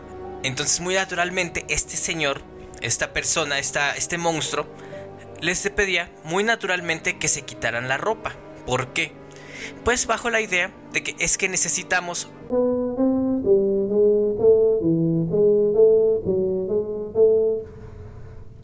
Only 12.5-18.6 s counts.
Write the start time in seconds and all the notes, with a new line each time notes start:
12.50 B3
12.96 C4
13.44 G3
13.89 G#3
14.38 A3
14.80 E3
15.31 G#3
15.74 A3
16.25 F#3
16.68 G#3
17.14 A3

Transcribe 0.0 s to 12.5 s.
entonces muy naturalmente este señor, esta persona, esta, este monstruo, les pedía muy naturalmente que se quitaran la ropa. ¿Por qué? Pues bajo la idea de que es que necesitamos